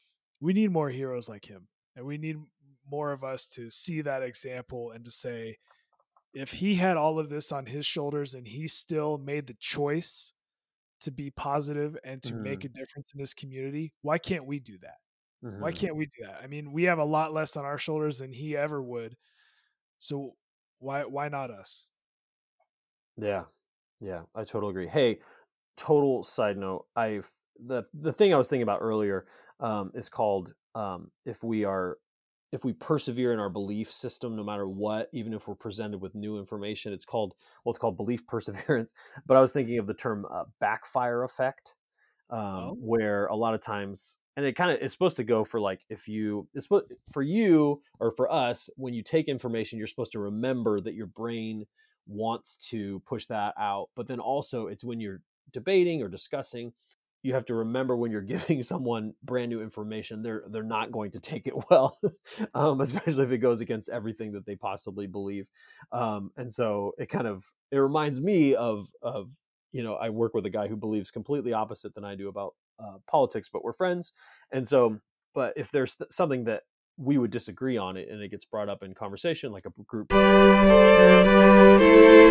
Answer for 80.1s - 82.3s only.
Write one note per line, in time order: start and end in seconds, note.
80.10 80.95 G3
80.10 80.65 G4
80.10 80.66 B4
80.10 81.77 D5
80.68 81.23 A4
80.68 81.24 C5
80.96 81.23 F#3
81.23 81.79 G3
81.23 81.79 G4
81.23 81.78 B4
81.77 82.30 A3
81.77 82.30 E4
81.77 82.30 A4
81.77 82.30 C5